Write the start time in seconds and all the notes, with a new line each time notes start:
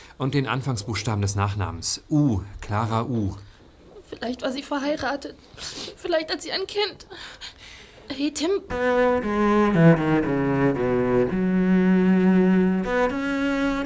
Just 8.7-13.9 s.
8.70 B3
9.22 G#3
9.74 E3
9.97 D#3
10.25 C#3
10.75 B2
11.31 F#3
12.84 B3
13.10 C#4